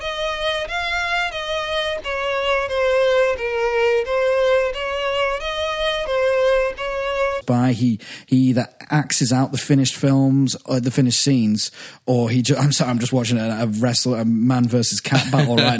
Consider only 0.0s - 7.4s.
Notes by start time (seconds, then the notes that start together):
0.00 D#5
0.67 F5
1.31 D#5
2.03 C#5
2.68 C5
3.37 A#4
4.05 C5
4.73 C#5
5.40 D#5
6.06 C5
6.77 C#5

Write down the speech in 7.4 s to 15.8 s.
by, he he either axes out the finished films or the finished scenes, or he. Ju- I'm sorry, I'm just watching a, a wrestle a man versus cat battle right